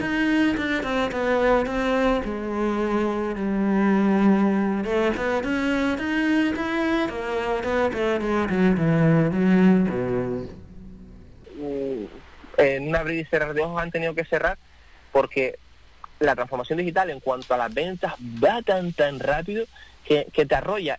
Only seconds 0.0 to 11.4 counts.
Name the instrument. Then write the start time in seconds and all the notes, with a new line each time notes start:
cello
0.00 D#4
0.57 D4
0.83 C4
1.11 B3
1.66 C4
2.24 G#3
3.35 G3
4.84 A3
5.17 B3
5.43 C#4
5.98 D#4
6.56 E4
7.09 A#3
7.63 B3
7.93 A3
8.20 G#3
8.49 F#3
8.77 E3
9.31 F#3
9.89 B2